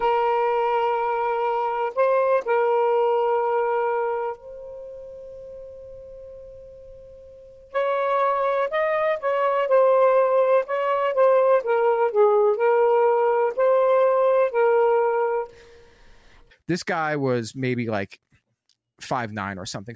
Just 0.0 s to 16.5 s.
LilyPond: \new Staff \with { instrumentName = "saxophone" } { \time 4/4 \tempo 4 = 124 ais'1 | c''4 ais'2.~ | ais'4 c''2.~ | c''1 |
cis''2 dis''4 cis''4 | c''2 cis''4 c''4 | ais'4 gis'4 ais'2 | c''2 ais'2 | }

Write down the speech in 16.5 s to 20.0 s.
This guy was maybe like five nine or something.